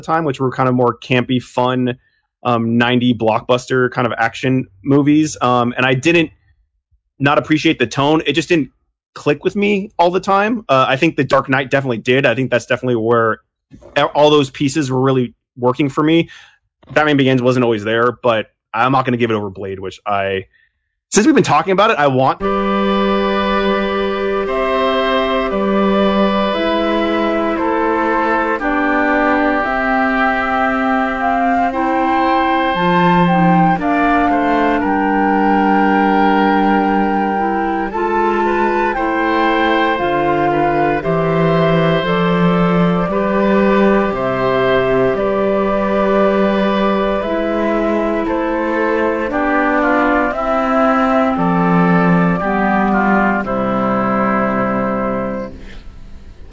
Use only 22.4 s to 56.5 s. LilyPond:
<<
  \new Staff \with { instrumentName = "flute" } { \time 4/4 \tempo 4 = 58 d''2 e''4 d''4 | e''4 c''4 d''4 e''4~ | e''8 f''8 g''4 a''8 g''8 f''4 | g''2. a''4 |
g''4 f''4 e''4 d''4~ | d''4 e''4 d''2 | e''4 c''4 d''4 e''4 | d''2 c''2 | }
  \new Staff \with { instrumentName = "oboe" } { \time 4/4 b'2 c''4 b'4~ | b'4 a'4 g'2~ | g'4 c''2 d''8 c''8 | ais'2. a'8 b'8 |
c''4. b'8 c''2 | b'4 c''4 b'2~ | b'4 a'4 g'8 f'8 e'4 | a'4 g'8 f'8 e'2 | }
  \new Staff \with { instrumentName = "clarinet" } { \time 4/4 g'1 | e'2 d'4 c'4~ | c'4 e'4 f'8 dis'8 d'4~ | d'2~ d'8 e'8 f'4 |
e'4 f'4 g'4 a'4 | g'1 | e'2 d'4 c'4~ | c'4 b4 g2 | }
  \new Staff \with { instrumentName = "cello" } { \time 4/4 g2 c'4 g4 | gis4 a4 b4 c'4~ | c'2 f4 ais8 a8 | g2. gis4 |
a4 d4 e4 f4 | g4 c4 g2 | gis4 a4 b4 c'4 | f4 g4 c2 | }
>>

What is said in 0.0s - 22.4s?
time, which were kind of more campy, fun, um, 90 blockbuster kind of action movies. Um, and I didn't not appreciate the tone. It just didn't click with me all the time. Uh, I think The Dark Knight definitely did. I think that's definitely where all those pieces were really working for me. Batman Begins wasn't always there, but I'm not going to give it over Blade, which I since we've been talking about it, I want